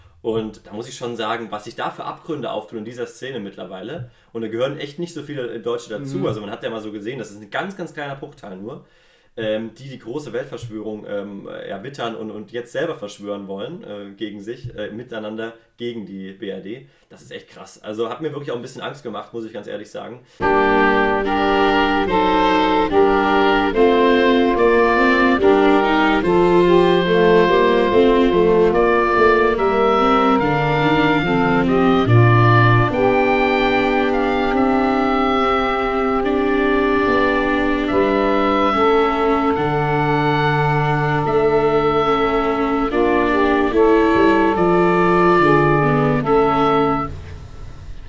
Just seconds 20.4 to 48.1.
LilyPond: <<
  \new Staff \with { instrumentName = "oboe" } { \time 4/4 \tempo 4 = 72 g'4 ais'4 c''4 ais'4 | c''4 d''4 ais'4 c''4~ | c''2 d''4 e''4 | f''4. dis''8 d''4 g''4~ |
g''8 f''8 e''2 d''4~ | d''4 e''2 fis''4~ | fis''4 e''2 d''4 | cis''4 d''2 e''4 | }
  \new Staff \with { instrumentName = "saxophone" } { \time 4/4 d'4 g'4 a'4 g'4 | f'2 g'4 a'8 g'8 | f'2. ais'4~ | ais'4 a'8 g'8 f'4 g'4~ |
g'1~ | g'4 b'4 a'2~ | a'2. f'8 g'8 | a'2 gis'4 a'4 | }
  \new Staff \with { instrumentName = "viola" } { \time 4/4 ais4 d'4 dis'4 d'4 | c'4 ais8 c'8 d'8 dis'8 f'4 | a8 ais8 c'8 a8 ais4. c'8 | d'4 c'4 d'2~ |
d'2 c'4 d'4~ | d'2 cis'4 d'4~ | d'2 cis'4 d'4 | e'4 f'4. b8 cis'4 | }
  \new Staff \with { instrumentName = "tuba" } { \time 4/4 g2 fis4 g4 | a4 ais4 g4 f4~ | f8 g8 a8 f8 ais8 a8 g4 | d8 dis8 f4 ais,4 b4~ |
b4 c'2. | b4 g4 a4 d4~ | d4 a2 ais4 | a8 g8 f4 d4 a4 | }
>>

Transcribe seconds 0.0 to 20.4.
Und da muss ich schon sagen, was sich da für Abgründe auftun in dieser Szene mittlerweile. Und da gehören echt nicht so viele Deutsche dazu. Mhm. Also man hat ja mal so gesehen, das ist ein ganz, ganz kleiner Bruchteil nur, ähm, die die große Weltverschwörung ähm, erwittern und, und jetzt selber verschwören wollen äh, gegen sich, äh, miteinander gegen die BRD. Das ist echt krass. Also hat mir wirklich auch ein bisschen Angst gemacht, muss ich ganz ehrlich sagen.